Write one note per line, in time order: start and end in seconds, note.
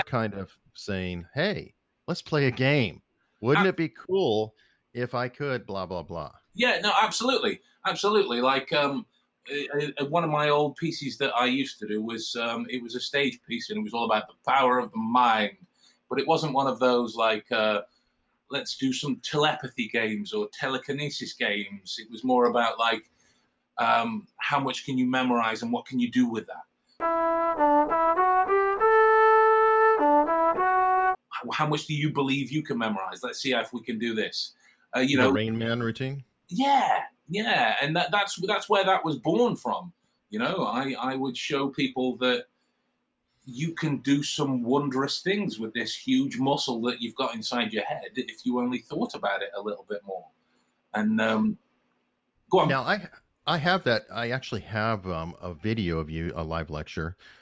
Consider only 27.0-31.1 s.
27.00 27.57 E4
27.57 27.86 D4
27.90 28.16 E4
28.16 28.46 F#4
28.47 28.77 G4
28.80 29.98 A4
29.98 30.25 D4
30.25 30.55 E4
30.56 31.15 F#4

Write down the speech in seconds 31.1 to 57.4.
How, much do you believe you can memorize? Let's see if we can do this. Uh, you the know, Rain Man routine. Yeah, yeah, and that, that's that's where that was born from. You know, I I would show people that you can do some wondrous things with this huge muscle that you've got inside your head if you only thought about it a little bit more. And um, go on. Now, I I have that. I actually have um, a video of you, a live lecture